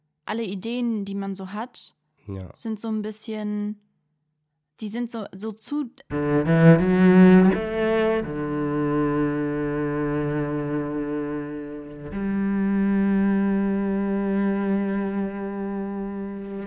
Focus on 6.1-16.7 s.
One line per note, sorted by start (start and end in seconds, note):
6.11 6.45 D3
6.45 6.79 E3
6.79 7.49 F#3
7.54 8.23 A3
8.23 12.11 D3
12.12 16.66 G3